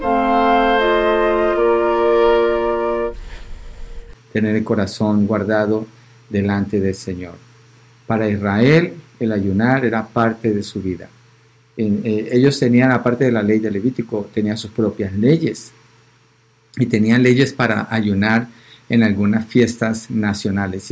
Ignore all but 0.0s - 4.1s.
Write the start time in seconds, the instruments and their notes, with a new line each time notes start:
0.00 bassoon A3, clarinet C4, oboe C5, flute F5
0.79 clarinet F4, flute D#5
1.55 bassoon A#3, oboe A#4, flute D5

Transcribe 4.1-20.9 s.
tener el corazón guardado delante del Señor. Para Israel el ayunar era parte de su vida. Eh, ellos tenían, aparte de la ley de Levítico, tenían sus propias leyes y tenían leyes para ayunar en algunas fiestas nacionales.